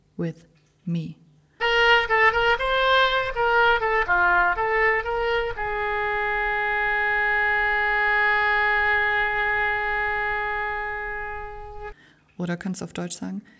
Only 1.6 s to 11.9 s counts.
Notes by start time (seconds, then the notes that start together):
1.60 A#4
2.08 A4
2.32 A#4
2.59 C5
3.35 A#4
3.80 A4
4.06 F4
4.56 A4
5.03 A#4
5.56 G#4